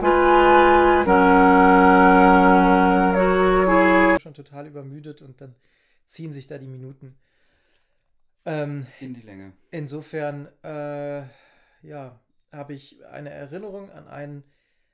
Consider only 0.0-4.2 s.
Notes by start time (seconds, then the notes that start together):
0.00 G#3 F4 B4 G#5
1.05 F#3 C#4 A#4 F#5
3.13 F#4 C#5
3.66 E4 G#4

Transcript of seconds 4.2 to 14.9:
schon total übermüdet und dann ziehen sich da die Minuten. Ähm, In die Länge. insofern, äh, ja, habe ich eine Erinnerung an einen